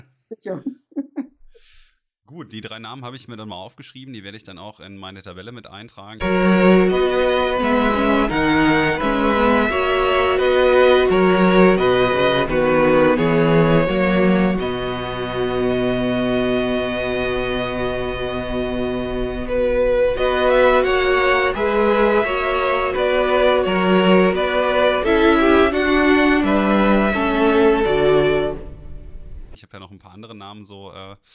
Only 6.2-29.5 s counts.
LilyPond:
<<
  \new Staff \with { instrumentName = "violin" } { \time 4/4 \tempo 4 = 86 cis''4 dis''4 e''4 fis''4 | e''2 dis''4 cis''4 | dis''4 b'4 cis''2 | dis''1~ |
dis''2. b'4 | dis''8 e''8 fis''4 e''2 | d''4 cis''4 d''4 e''4 | fis''4 e''2 d''4 | }
  \new Staff \with { instrumentName = "violin" } { \time 4/4 ais'4 b'2 ais'4 | b'4 cis''4 b'4 ais'4 | b'4 fis'4 gis'4 fis'4~ | fis'1~ |
fis'1 | b'4 cis''4 b'4 cis''4 | b'4 ais'4 b'4 a'8 g'8 | fis'4 b'4 a'2 | }
  \new Staff \with { instrumentName = "viola" } { \time 4/4 fis'2 b8 cis'8 dis'4 | cis'8 b8 fis'2.~ | fis'4 b2 ais4 | b1~ |
b1 | fis'2 gis'4 fis'4~ | fis'2. e'4 | d'2 cis'4 fis'4 | }
  \new Staff \with { instrumentName = "cello" } { \time 4/4 fis4 b4 gis4 dis4 | gis4 ais4 b4 fis4 | b,8 cis8 dis4 e4 fis4 | b,1~ |
b,1 | b4 ais4 gis4 ais4 | b4 fis4 b4 cis'4 | d'4 g4 a4 d4 | }
>>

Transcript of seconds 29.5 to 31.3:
Ich habe ja noch ein paar andere Namen so äh,